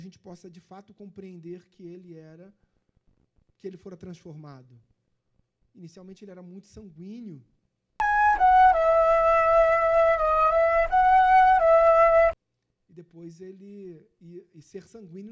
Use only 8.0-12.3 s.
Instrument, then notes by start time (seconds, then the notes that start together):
flute
8.00 G#5
8.38 F#5
8.73 E5
10.17 D#5
10.51 E5
10.89 F#5
11.59 E5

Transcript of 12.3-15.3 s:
e depois ele. E, e ser sanguíneo